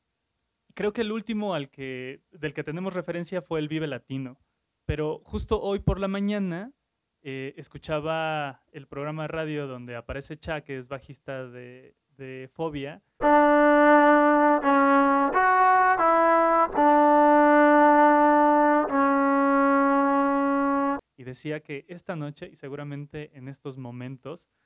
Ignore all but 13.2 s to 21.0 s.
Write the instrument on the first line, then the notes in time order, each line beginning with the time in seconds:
trombone
13.22 D4
14.61 C#4
15.33 F#4
15.98 E4
16.76 D4
18.88 C#4